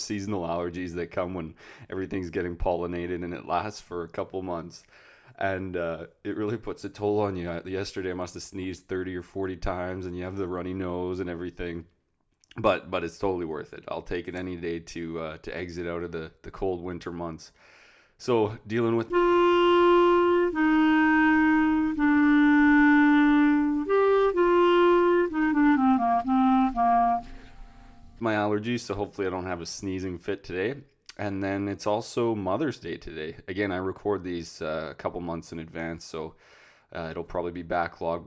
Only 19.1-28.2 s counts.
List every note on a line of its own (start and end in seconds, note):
19.10 20.52 F4
20.52 21.94 D#4
21.95 23.86 D4
23.86 24.33 G4
24.33 25.28 F4
25.29 25.52 D#4
25.52 25.76 D4
25.76 25.97 C4
25.97 26.21 A#3
26.24 26.72 C4
26.73 27.20 A#3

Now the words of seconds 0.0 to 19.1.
seasonal allergies that come when everything's getting pollinated and it lasts for a couple months and uh, it really puts a toll on you. Yesterday, I must have sneezed 30 or 40 times, and you have the runny nose and everything but but it's totally worth it. I'll take it any day to uh, to exit out of the the cold winter months. So dealing with